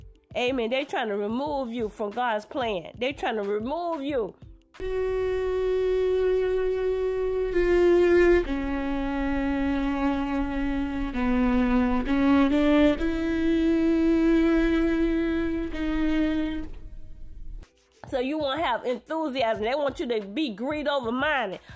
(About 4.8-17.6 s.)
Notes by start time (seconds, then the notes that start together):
4.80 F#4
7.53 F4
8.45 C#4
11.13 B3
12.06 C#4
12.50 D4
12.99 E4
15.72 D#4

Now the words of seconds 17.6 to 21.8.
so you won't have enthusiasm. They want you to be greed over money.